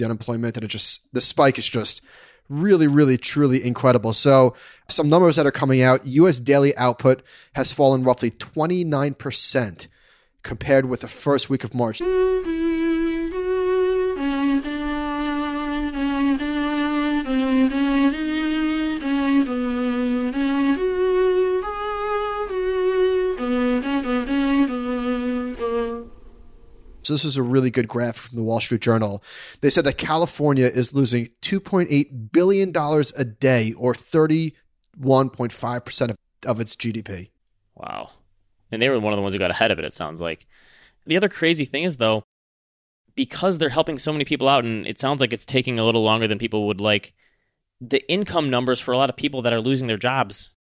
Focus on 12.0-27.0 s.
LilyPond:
\new Staff \with { instrumentName = "viola" } { \time 4/4 \tempo 4 = 137 fis'4 e'2 fis'4~ | fis'4 cis'4 d'2~ | d'4 cis'4 d'2 | c'4 cis'4 dis'2 |
cis'4 b2 cis'4 | fis'2 gis'2 | fis'2 b4 cis'8 b8 | cis'4 b2 ais4 | }